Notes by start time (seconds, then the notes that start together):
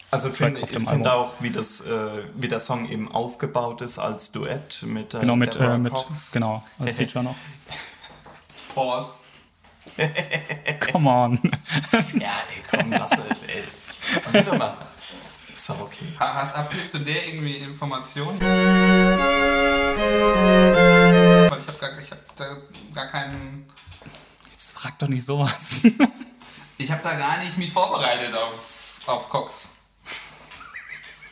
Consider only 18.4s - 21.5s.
18.40 F#3 A#4 C#5 F#5
19.17 C#4 G#4 F5
19.96 G#3 C5 D#5
20.34 F#3
20.73 F3 A4 F5
21.11 D#5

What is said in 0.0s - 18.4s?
Also find, ich finde auch, wie, das, äh, wie der Song eben aufgebaut ist als Duett mit äh, Genau, mit, äh, mit genau, als Feature noch. Pause. Come on. ja, ey, komm, lass es, ey. Bitte mal. Ist auch okay. Hast, habt ihr zu der irgendwie Informationen?